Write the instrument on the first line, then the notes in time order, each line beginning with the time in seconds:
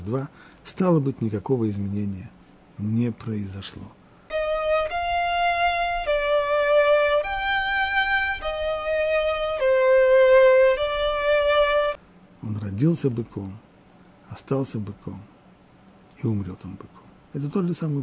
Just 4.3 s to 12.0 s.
violin
4.30 D#5
4.90 F5
6.06 D5
7.23 G5
8.41 D#5
9.59 C5
10.77 D5